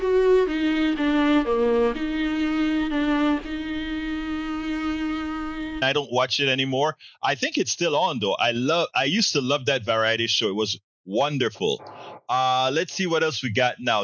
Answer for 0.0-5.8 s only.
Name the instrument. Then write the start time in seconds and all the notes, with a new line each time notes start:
viola
0.00 F#4
0.47 D#4
0.97 D4
1.45 A#3
1.95 D#4
2.90 D4
3.44 D#4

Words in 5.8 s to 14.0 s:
I don't watch it anymore. I think it's still on though. I love. I used to love that variety show. It was wonderful. Uh, let's see what else we got now.